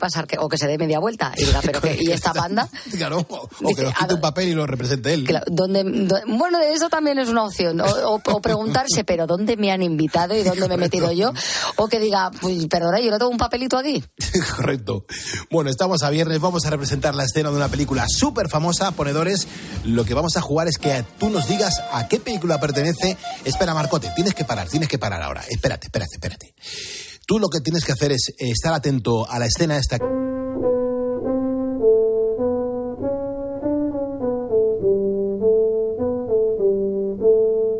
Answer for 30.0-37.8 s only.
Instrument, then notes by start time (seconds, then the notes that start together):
tuba
30.00 C4
30.61 B3
31.24 C4
31.79 A3
32.37 B3
33.01 C#4
33.62 D4
33.91 C#4
34.20 B3
34.49 A3
34.81 G3
35.40 A3
35.98 B3
36.28 A3
36.58 G3
37.20 A3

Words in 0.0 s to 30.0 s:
pasar, que, o que se dé media vuelta y diga, pero que, ¿y esta banda? Claro, o, que nos quite un papel y lo represente él. Claro, ¿dónde- dó- bueno, eso también es una opción. O, o- o preguntarse, ¿pero dónde me han invitado y dónde me he metido yo? O que diga, pues perdona, yo no tengo un papelito aquí. Correcto. Bueno, estamos a viernes, vamos a representar la escena de una película súper famosa, ponedores. Lo que vamos a jugar es que tú nos digas a qué película pertenece. Espera, Marcote, tienes que parar, tienes que parar ahora. Espérate, espérate, espérate. Tú lo que tienes que hacer es eh, estar atento a la escena esta